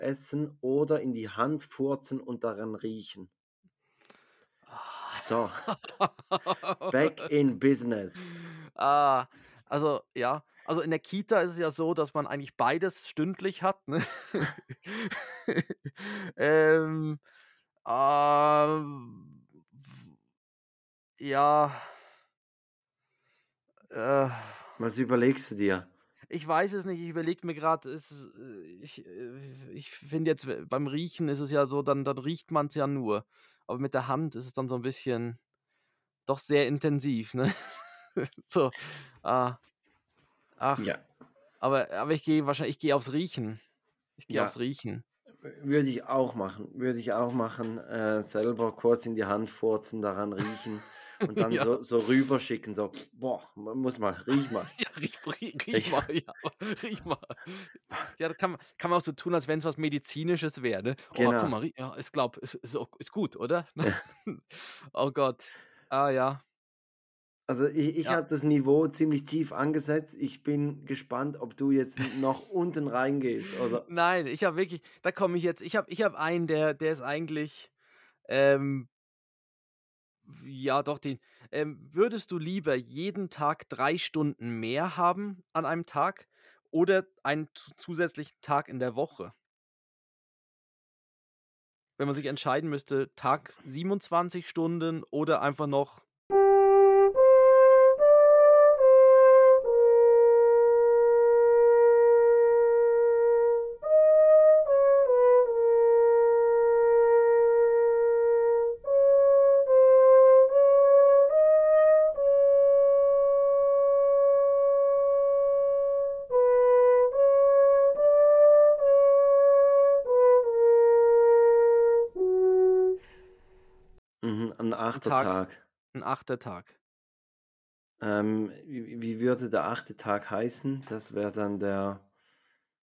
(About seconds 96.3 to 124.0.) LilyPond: \new Staff \with { instrumentName = "horn" } { \time 4/4 \tempo 4 = 72 g'4 c''4 d''4 c''4 | ais'1~ | ais'4 dis''4 cis''8 b'8 ais'4~ | ais'2. cis''4 |
c''4 cis''4 dis''4 cis''4~ | cis''1 | b'4 cis''4 d''4 cis''4~ | cis''8 b'8 ais'2 fis'4 | }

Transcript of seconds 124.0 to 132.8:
mhm, ein achter Tag. Tag. ein achter Tag. Ähm, wie, wie würde der achte Tag heißen? Das wäre dann der